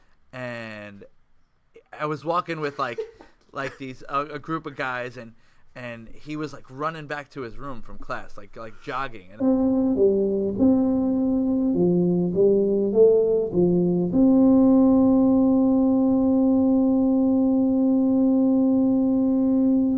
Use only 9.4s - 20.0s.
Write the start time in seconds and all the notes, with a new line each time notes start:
9.40 C4
9.95 G3
10.58 C4
11.74 F3
12.34 G3
12.92 A3
13.52 F3
14.12 C4